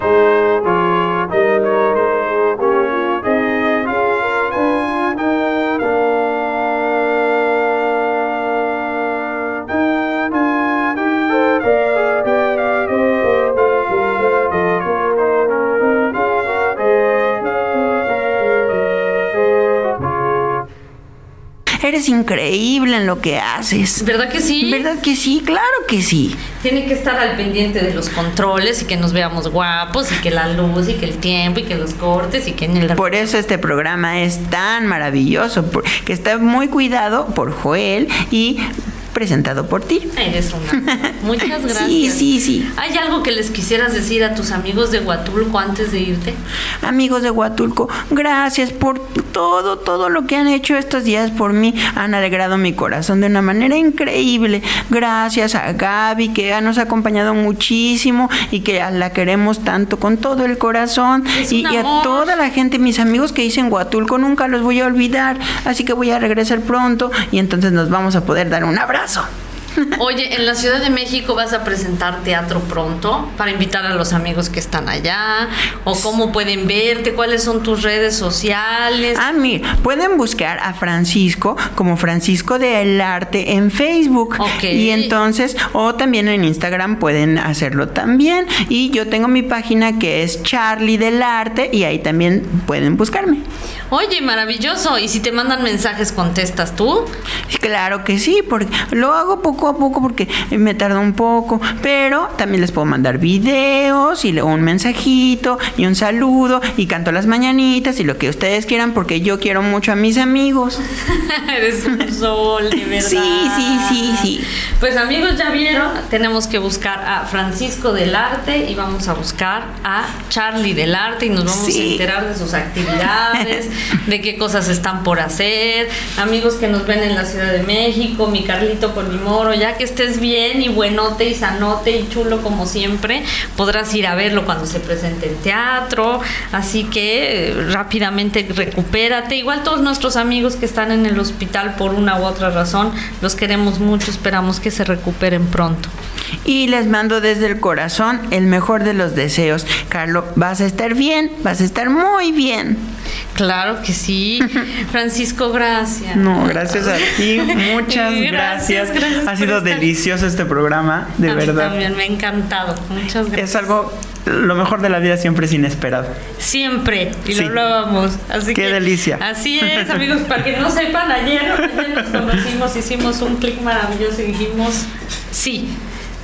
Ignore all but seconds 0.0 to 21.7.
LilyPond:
<<
  \new Staff \with { instrumentName = "trumpet" } { \time 4/4 \tempo 4 = 93 c''4 cis''4 dis''8 cis''8 c''4 | cis''4 dis''4 f''4 gis''4 | g''4 f''2.~ | f''2. g''4 |
gis''4 g''4 f''4 g''8 f''8 | dis''4 f''4. dis''8 cis''8 c''8 | ais'4 f''4 dis''4 f''4~ | f''4 dis''2 cis''4 | }
  \new Staff \with { instrumentName = "horn" } { \time 4/4 gis'2 ais'4. gis'8 | g'8 f'8 dis'4 gis'8 ais'8 b'8 f'8 | ais'1~ | ais'1~ |
ais'4. c''8 d''2 | c''4. ais'8 c''8 a'8 ais'4~ | ais'4 gis'8 ais'8 c''4 cis''4~ | cis''2 c''4 gis'4 | }
  \new Staff \with { instrumentName = "trombone" } { \time 4/4 dis'4 f'4 dis'2 | cis'4 gis'4 f'2 | dis'4 d'2.~ | d'2. dis'4 |
f'4 g'8 a'8 ais'8 gis'8 g'4~ | g'4 f'2~ f'8 dis'8 | cis'8 dis'8 f'8 fis'8 gis'2 | ais'2 gis'8. fis'16 f'4 | }
  \new Staff \with { instrumentName = "tuba" } { \time 4/4 gis4 f4 g4 gis4 | ais4 c'4 cis'4 d'4 | dis'4 ais2.~ | ais2. dis'4 |
d'4 dis'4 ais4 b4 | c'8 ais8 a8 g8 a8 f8 ais4~ | ais8 c'8 cis'4 gis4 cis'8 c'8 | ais8 gis8 fis4 gis4 cis4 | }
>>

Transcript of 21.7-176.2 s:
Eres increíble en lo que haces. ¿Verdad que sí? ¿Verdad que sí? Claro que sí. Tiene que estar al pendiente de los controles y que nos veamos guapos y que la luz y que el tiempo y que los cortes y que en el... Por eso este programa es tan maravilloso, que está muy cuidado por Joel y presentado por ti. Eres una. Muchas gracias. Sí, sí, sí. ¿Hay algo que les quisieras decir a tus amigos de Huatulco antes de irte? Amigos de Huatulco, gracias por todo, todo lo que han hecho estos días por mí. Han alegrado mi corazón de una manera increíble. Gracias a Gaby, que nos ha acompañado muchísimo y que la queremos tanto con todo el corazón. Y, y a toda la gente, mis amigos que hice en Huatulco, nunca los voy a olvidar. Así que voy a regresar pronto y entonces nos vamos a poder dar un abrazo. 走 Oye, en la Ciudad de México vas a presentar teatro pronto para invitar a los amigos que están allá o cómo pueden verte, cuáles son tus redes sociales. Ah, mira, pueden buscar a Francisco como Francisco del Arte en Facebook. Ok. Y entonces, o también en Instagram pueden hacerlo también. Y yo tengo mi página que es Charlie del Arte y ahí también pueden buscarme. Oye, maravilloso. ¿Y si te mandan mensajes, contestas tú? Claro que sí, porque lo hago poco a poco porque me tarda un poco, pero también les puedo mandar videos y luego un mensajito y un saludo y canto las mañanitas y lo que ustedes quieran porque yo quiero mucho a mis amigos. Eres un sol, de verdad. Sí, sí, sí, sí. Pues amigos, ya vieron, tenemos que buscar a Francisco del Arte y vamos a buscar a Charlie del Arte y nos vamos a enterar de sus actividades, de qué cosas están por hacer. Amigos que nos ven en la Ciudad de México, mi Carlito con mi moro, ya que estés bien y buenote y sanote y chulo como siempre, podrás ir a verlo cuando se presente en teatro. Así que eh, rápidamente recupérate. Igual todos nuestros amigos que están en el hospital por una u otra razón, los queremos mucho, esperamos que se recuperen pronto. Y les mando desde el corazón el mejor de los deseos. Carlos, vas a estar bien, vas a estar muy bien. Claro que sí. Francisco, gracias. No, gracias a ti, muchas Gracias, gracias. gracias ha sido estar. delicioso este programa, de A mí verdad. también me ha encantado. Muchas gracias. Es algo, lo mejor de la vida siempre es inesperado. Siempre, y Sí. lo hablábamos. Así Qué que- delicia. Así es, amigos, para que no sepan, ayer, ayer nos conocimos, hicimos un clic maravilloso y dijimos sí,